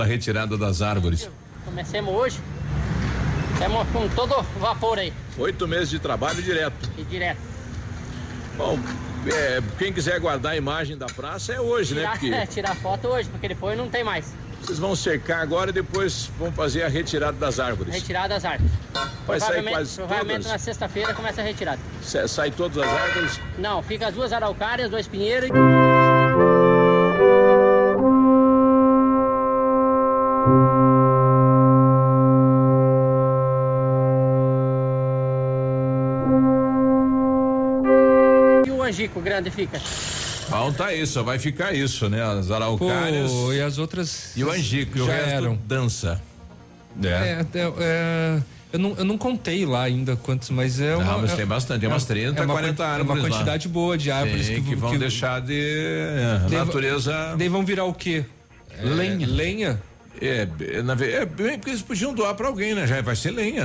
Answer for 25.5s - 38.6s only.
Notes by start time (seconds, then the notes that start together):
25.50 C3 C4 E4 C5
26.33 F3 A4 D5
27.15 G3 B3 G4
27.97 C4 D#5
30.45 C3
36.23 C4
37.84 G4 C5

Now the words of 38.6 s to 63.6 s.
e o angico grande fica. Falta isso, só vai ficar isso, né? As araucárias Pô, e as outras. e o angico, e o já resto eram. dança. É, é, é, eu, não, eu não contei lá ainda quantos, mas é uma. Não, mas é- tem bastante, tem umas 30, é uma 40 quan- árvores É uma lá. quantidade boa de árvores Sim, que, vão deixar de é, va- natureza. Daí vão virar o quê? É, Lenha. Lenha? É, é, na é porque eles podiam doar pra alguém, né? Já vai ser lenha,